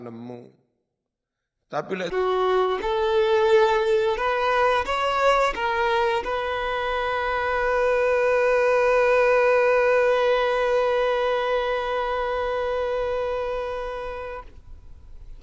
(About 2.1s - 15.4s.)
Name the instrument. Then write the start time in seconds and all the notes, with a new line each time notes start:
violin
2.10 F#4
2.81 A4
4.17 B4
4.85 C#5
5.55 A#4
6.24 B4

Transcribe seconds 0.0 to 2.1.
nemu. Tapi lek